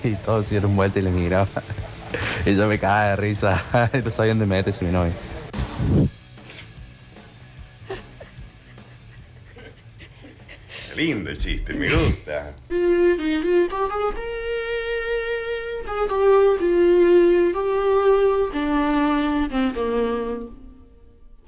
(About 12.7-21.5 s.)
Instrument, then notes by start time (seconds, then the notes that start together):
viola
12.70 F4
13.18 D#4
13.43 F4
13.70 G4
13.90 G#4
14.16 A#4
15.87 G#4
16.09 G4
16.60 F4
17.53 G4
18.53 D4
19.50 C4
19.75 A#3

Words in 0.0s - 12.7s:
Y todos se dieron vuelta y le miraba. Y yo me cagaba de risa. No sabía dónde meterse mi novia. Lindo el chiste, me gusta.